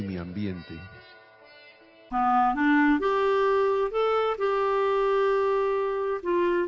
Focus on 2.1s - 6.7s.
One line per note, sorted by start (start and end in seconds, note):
2.11 2.55 B3
2.55 2.99 D4
2.99 3.91 G4
3.91 4.37 A4
4.38 6.21 G4
6.22 6.68 F4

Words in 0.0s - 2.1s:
mi ambiente.